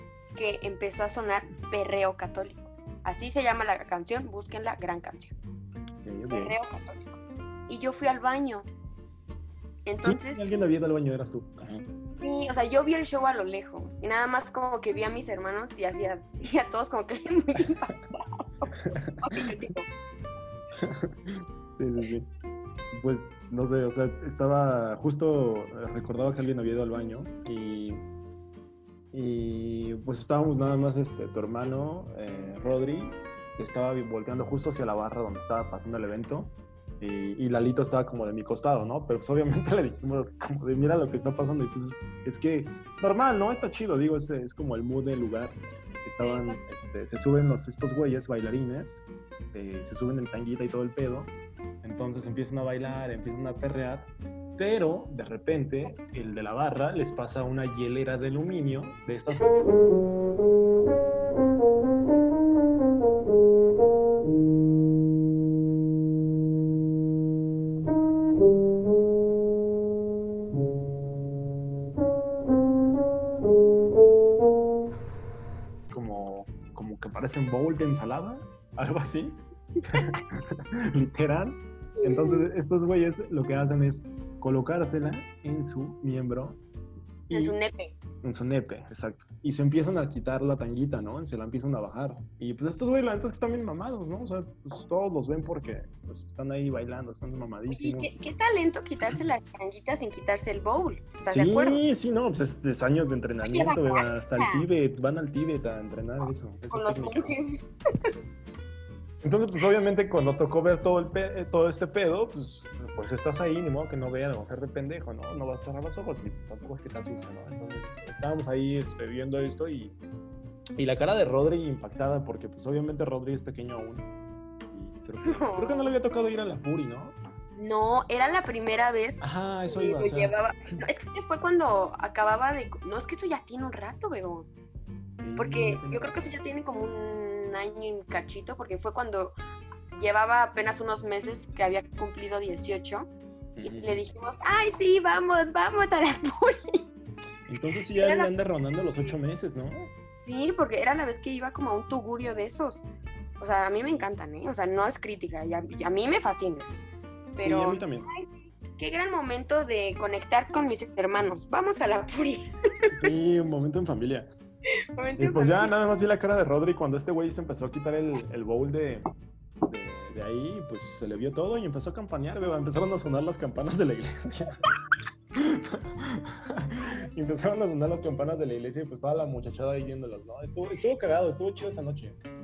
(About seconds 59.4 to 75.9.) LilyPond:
\new Staff \with { instrumentName = "tuba" } { \time 4/4 \tempo 4 = 124 ais8 gis8 fis4 gis4 cis'4 | c'8 ais8 c'8 d'8 dis'8 d'8 c'8 ais8 | gis4 ais4 dis2~ | dis1~ |
dis4. dis'4 g4 gis8~ | gis2. cis4~ | cis2 cis'4 c'4 | cis'4 gis4 a4 ais4 | }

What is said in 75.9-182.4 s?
como, como que parecen bowl de ensalada, algo así, literal. Entonces estos güeyes lo que hacen es colocársela en su miembro y es un nepe. en su nepe, exacto. Y se empiezan a quitar la tanguita, ¿no? Se la empiezan a bajar. Y pues estos güeyes, la neta es que están bien mamados, ¿no? O sea, pues todos los ven porque pues, están ahí bailando, están mamadísimos. ¿qué, qué talento quitarse la tanguita sin quitarse el bowl. ¿Estás de Sí, acuerdo? sí, no, pues es, es años de entrenamiento, hasta el Tíbet, van al Tíbet a entrenar eso. esa Con los monjes. Entonces, pues obviamente cuando nos tocó ver todo, el pe- eh, todo este pedo, pues, pues estás ahí, ni modo que no vean o ser de pendejo, ¿no? No vas a cerrar los ojos y tampoco es que te asusta, ¿no? Entonces estábamos ahí este, viendo esto y, y la cara de Rodri impactada porque pues obviamente Rodri es pequeño aún. Y creo, que, creo que no le había tocado ir a la Puri, ¿no? No, era la primera vez Ajá, eso que iba. lo o sea, llevaba. No, es que fue cuando acababa de. No, es que eso ya tiene un rato, bebo. sí, Porque tiene yo creo que eso ya tiene como un año y cachito, porque fue cuando llevaba apenas unos meses que había cumplido 18 y le dijimos, ay, sí, vamos, vamos a la puri. Entonces sí ya Era le la- anda rondando los ocho meses, ¿no? Sí, porque era la vez que iba como a un tugurio de esos. O sea, a mí me encantan, ¿eh? O sea, no es crítica, y a, y a mí me fascina. Sí, a Pero mí también. qué gran momento de conectar con mis hermanos. Vamos a la puri. Sí, un momento en familia. Y pues ya nada más vi la cara de Rodri cuando este güey se empezó a quitar el, el bowl de, de, de ahí, pues se le vio todo y empezó a campanear, beba. Empezaron a sonar las campanas de la iglesia. y empezaron a sonar las campanas de la iglesia y pues toda la muchachada ahí viéndolas, ¿no? Estuvo, estuvo cagado, estuvo chido esa noche.